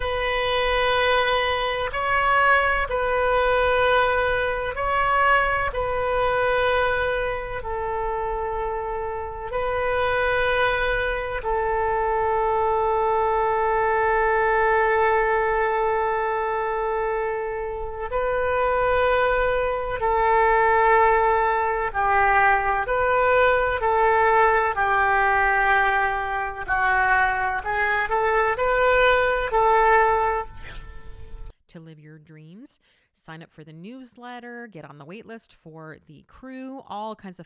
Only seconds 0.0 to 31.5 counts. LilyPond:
\new Staff \with { instrumentName = "oboe" } { \time 4/4 \tempo 4 = 63 b'2 cis''4 b'4~ | b'4 cis''4 b'2 | a'2 b'2 | a'1~ |
a'2. b'4~ | b'4 a'2 g'4 | b'4 a'4 g'2 | fis'4 gis'8 a'8 b'4 a'4 | }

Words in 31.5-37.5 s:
to Live Your Dreams. Sign up for the newsletter, get on the waitlist for the crew, all kinds of